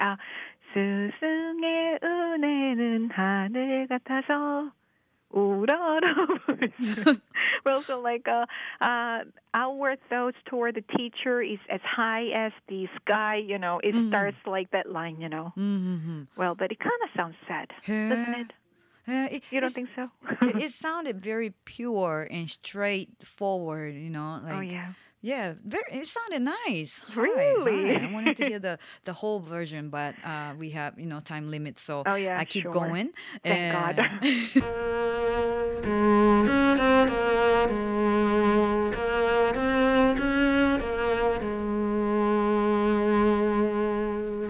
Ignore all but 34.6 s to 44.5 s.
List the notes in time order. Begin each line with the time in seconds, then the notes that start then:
34.60 A#3
35.85 G#3
36.47 C#4
36.77 C4
37.07 A#3
37.68 G#3
38.94 A#3
39.54 C4
40.18 C#4
40.79 A#3
41.40 G#3